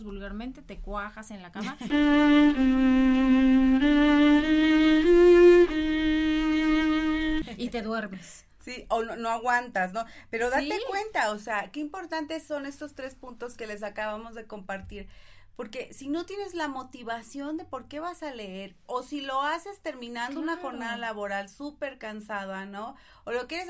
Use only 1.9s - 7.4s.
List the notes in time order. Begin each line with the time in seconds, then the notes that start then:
1.90 D4
2.55 C4
3.80 D4
4.42 D#4
5.03 F4
5.69 D#4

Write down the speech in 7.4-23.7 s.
y te duermes. Sí, o no, aguantas, ¿no? Pero date cuenta, o sea, qué importantes son estos tres puntos que les acabamos de compartir. Porque si no tienes la motivación de por qué vas a leer, o si lo haces terminando una jornada laboral súper cansada, ¿no? O lo quieres